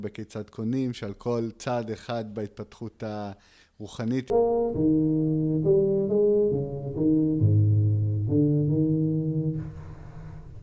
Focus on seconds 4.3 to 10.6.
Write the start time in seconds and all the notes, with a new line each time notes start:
4.30 A#3
4.75 D#3
5.64 G3
6.08 G#3
6.51 C#3
6.96 D#3
7.40 G#2
8.28 D3
8.68 D#3